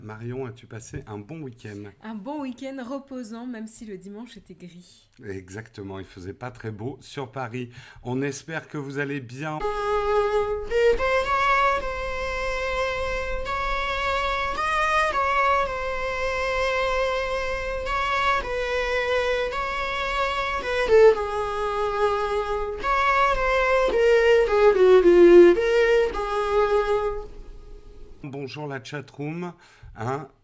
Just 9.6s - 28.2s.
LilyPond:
\new Staff \with { instrumentName = "viola" } { \time 4/4 \tempo 4 = 109 gis'2 ais'8 c''8 cis''4 | c''2. cis''4~ | cis''4 dis''4 cis''4 c''4~ | c''2. cis''4 |
b'2 cis''2 | b'8 a'8 gis'2. | cis''4 c''4 ais'4 gis'8 fis'8 | f'4 ais'4 gis'2 | }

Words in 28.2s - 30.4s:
Bonjour la chatroom. Hein